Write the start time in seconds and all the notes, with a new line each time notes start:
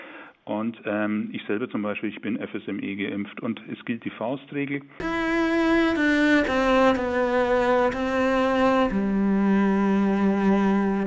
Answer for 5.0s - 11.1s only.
5.00 E4
5.95 D4
6.47 C4
6.95 B3
7.93 C4
8.90 G3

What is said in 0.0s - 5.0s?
Und ähm, ich selber zum Beispiel, ich bin FSME geimpft und es gilt die Faustregel.